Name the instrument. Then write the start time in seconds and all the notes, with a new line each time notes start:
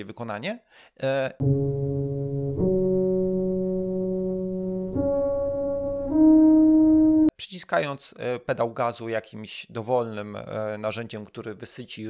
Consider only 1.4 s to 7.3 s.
tuba
1.40 C#3
2.59 F#3
4.94 C#4
6.11 D#4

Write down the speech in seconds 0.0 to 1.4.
wykonanie. E,